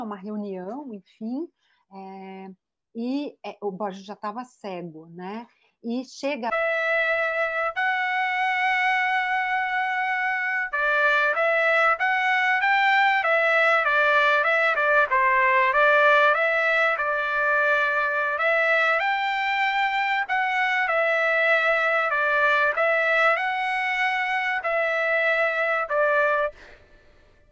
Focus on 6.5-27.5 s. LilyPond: \new Staff \with { instrumentName = "trumpet" } { \time 4/4 \tempo 4 = 96 e''2 fis''2~ | fis''2~ fis''8. d''4 e''16~ | e''8. fis''4 g''4 e''4 d''16~ | d''8. e''8 d''8 c''4 d''4 e''16~ |
e''8. d''2~ d''16 e''4 | g''2 fis''4 e''4~ | e''4 d''4 e''4 fis''4~ | fis''4 e''2 d''4 | }